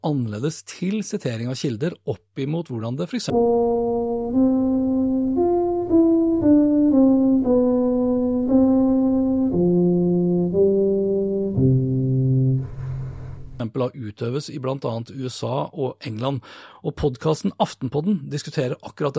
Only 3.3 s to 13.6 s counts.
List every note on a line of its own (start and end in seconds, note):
3.30 4.33 A#3
4.33 5.36 C4
5.36 5.88 F4
5.89 6.41 E4
6.41 6.91 D4
6.91 7.42 C4
7.44 8.47 B3
8.48 9.51 C4
9.52 10.52 F3
10.52 11.55 G3
11.56 12.59 C3